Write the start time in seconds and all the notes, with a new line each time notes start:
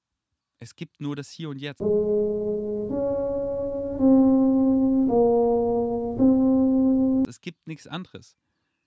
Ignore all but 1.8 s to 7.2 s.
1.80 G#3
2.89 C#4
3.98 C4
5.08 A#3
6.18 C4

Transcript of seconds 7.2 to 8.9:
Es gibt nichts anderes.